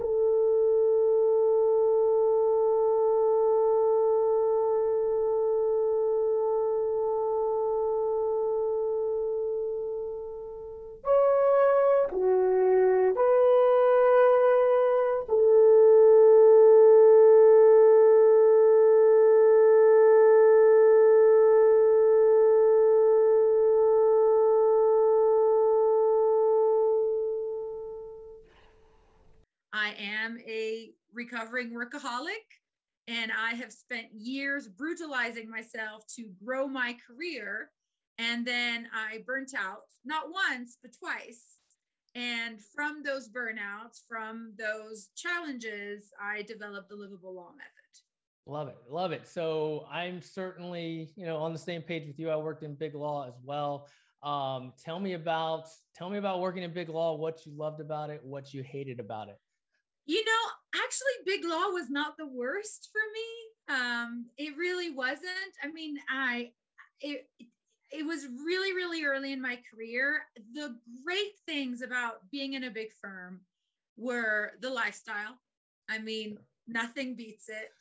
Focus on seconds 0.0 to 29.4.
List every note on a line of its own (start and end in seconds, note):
0.00 11.03 A4
11.03 12.09 C#5
12.11 13.15 F#4
13.15 15.26 B4
15.28 28.44 A4